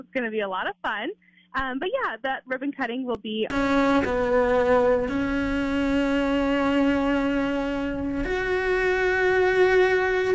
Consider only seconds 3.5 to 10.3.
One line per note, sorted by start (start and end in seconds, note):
3.50 4.03 C#4
4.04 5.08 B3
5.08 8.24 C#4
8.24 10.34 F#4